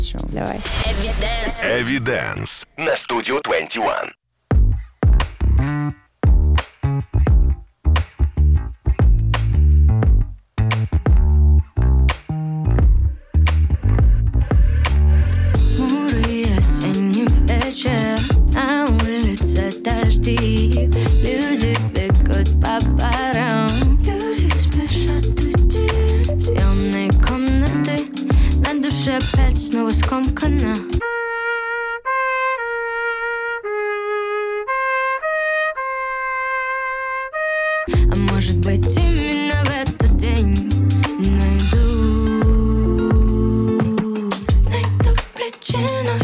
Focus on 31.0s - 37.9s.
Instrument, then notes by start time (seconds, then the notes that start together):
trumpet
31.00 A#4
32.05 C5
32.57 A#4
33.63 G#4
34.66 C5
35.21 D#5
35.76 C5
37.32 D#5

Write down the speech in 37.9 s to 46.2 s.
А может быть именно в этот день Найду. Найду причину,